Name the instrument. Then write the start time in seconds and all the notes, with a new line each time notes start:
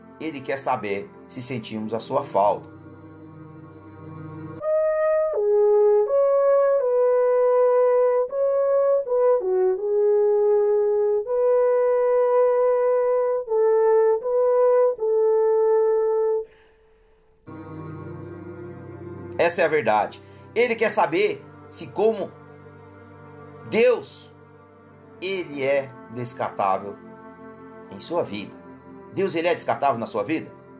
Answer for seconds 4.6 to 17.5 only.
horn
4.60 D#5
5.34 G#4
6.06 C#5
6.80 B4
8.29 C#5
9.05 B4
9.40 F#4
9.77 G#4
11.25 B4
13.47 A4
14.21 B4
14.98 A4